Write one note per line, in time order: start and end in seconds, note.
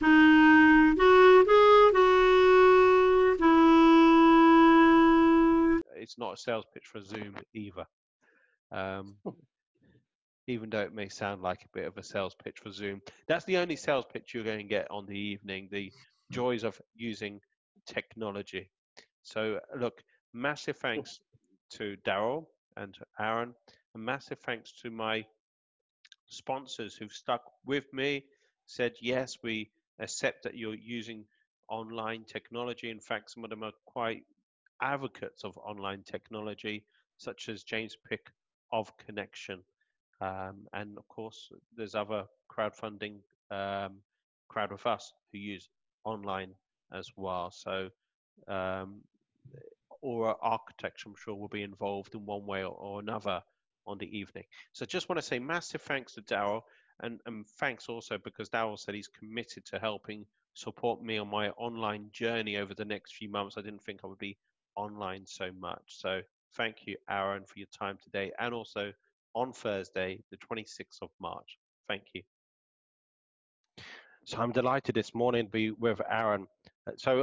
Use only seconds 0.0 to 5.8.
0.01 0.96 D#4
0.96 1.45 F#4
1.45 1.91 G#4
1.91 3.37 F#4
3.38 5.80 E4